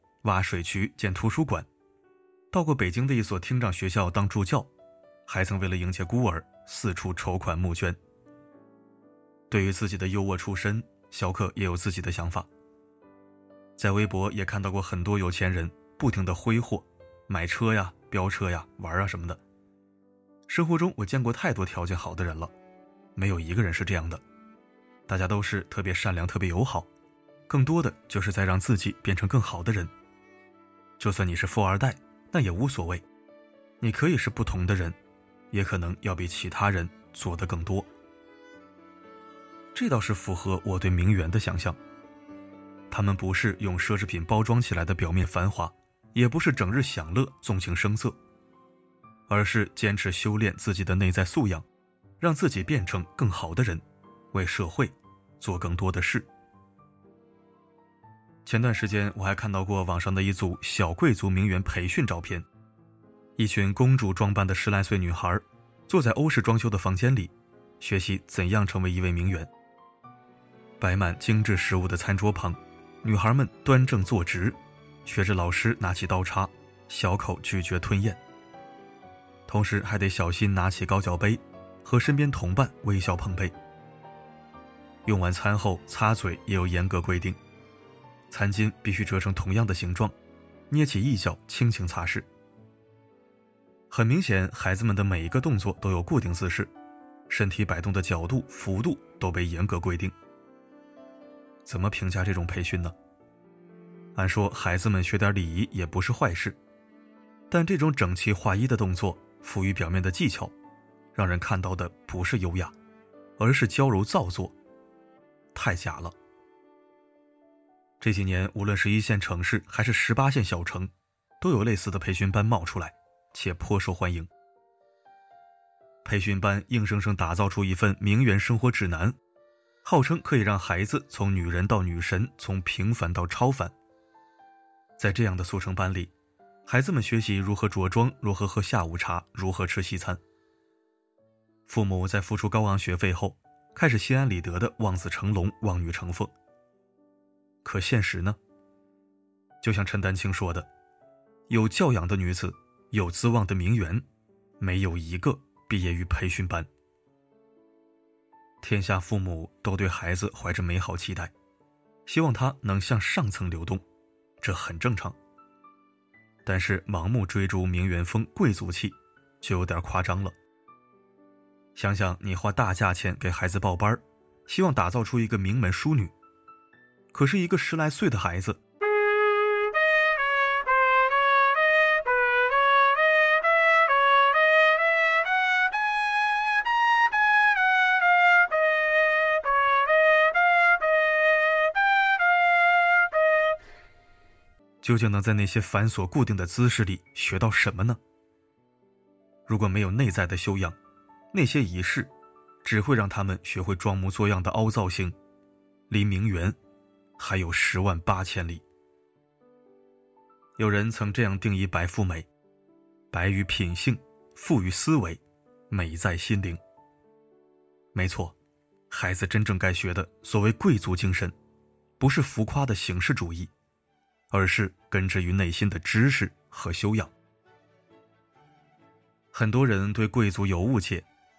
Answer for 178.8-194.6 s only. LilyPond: \new Staff \with { instrumentName = "trumpet" } { \time 4/4 \tempo 4 = 130 gis'2 dis''4 cis''4 | c''4 cis''4 dis''4 b'4 | cis''4 dis''4 e''4 cis''4 | dis''4 e''4 fis''4 gis''4~ |
gis''4 ais''4 gis''4 fis''4 | f''4 dis''2 cis''4 | dis''4 f''4 dis''2 | g''4 f''2 dis''4 | }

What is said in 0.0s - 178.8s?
挖水渠、建图书馆，到过北京的一所听障学校当助教，还曾为了迎接孤儿四处筹款募捐。对于自己的优渥出身，小可也有自己的想法。在微博也看到过很多有钱人不停的挥霍，买车呀、飙车呀、玩啊什么的。生活中我见过太多条件好的人了，没有一个人是这样的，大家都是特别善良、特别友好。更多的就是在让自己变成更好的人。就算你是富二代，那也无所谓，你可以是不同的人，也可能要比其他人做得更多。这倒是符合我对名媛的想象。他们不是用奢侈品包装起来的表面繁华，也不是整日享乐、纵情声色，而是坚持修炼自己的内在素养，让自己变成更好的人，为社会做更多的事。前段时间我还看到过网上的一组小贵族名媛培训照片，一群公主装扮的十来岁女孩，坐在欧式装修的房间里，学习怎样成为一位名媛。摆满精致食物的餐桌旁，女孩们端正坐直，学着老师拿起刀叉，小口咀嚼吞咽。同时还得小心拿起高脚杯，和身边同伴微笑碰杯。用完餐后擦嘴也有严格规定。餐巾必须折成同样的形状，捏起一角轻轻擦拭。很明显，孩子们的每一个动作都有固定姿势，身体摆动的角度、幅度都被严格规定。怎么评价这种培训呢？按说孩子们学点礼仪也不是坏事，但这种整齐划一的动作、浮于表面的技巧，让人看到的不是优雅，而是娇柔造作，太假了。这几年，无论是一线城市还是十八线小城，都有类似的培训班冒出来，且颇受欢迎。培训班硬生生打造出一份名媛生活指南，号称可以让孩子从女人到女神，从平凡到超凡。在这样的速成班里，孩子们学习如何着装，如何喝下午茶，如何吃西餐。父母在付出高昂学费后，开始心安理得的望子成龙，望女成凤。可现实呢？就像陈丹青说的：“有教养的女子，有资望的名媛，没有一个毕业于培训班。”天下父母都对孩子怀着美好期待，希望他能向上层流动，这很正常。但是盲目追逐名媛风、贵族气，就有点夸张了。想想你花大价钱给孩子报班，希望打造出一个名门淑女。可是，一个十来岁的孩子，